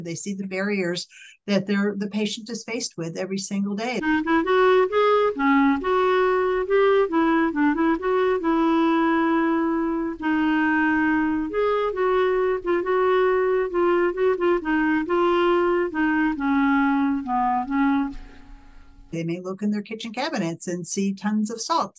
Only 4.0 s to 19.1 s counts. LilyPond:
\new Staff \with { instrumentName = "clarinet" } { \time 4/4 \tempo 4 = 136 dis'8 e'8 fis'4 gis'4 cis'4 | fis'2 g'4 e'4 | d'8 e'8 fis'4 e'2~ | e'2 dis'2~ |
dis'4 gis'4 fis'4. f'8 | fis'2 f'4 fis'8 f'8 | dis'4 f'2 dis'4 | cis'2 b4 cis'4 | }